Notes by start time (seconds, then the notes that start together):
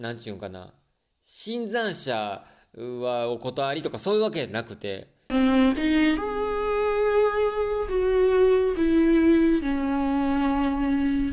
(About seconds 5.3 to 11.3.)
5.30 C4
5.76 D#4
6.16 G#4
7.89 F#4
8.76 E4
9.62 C#4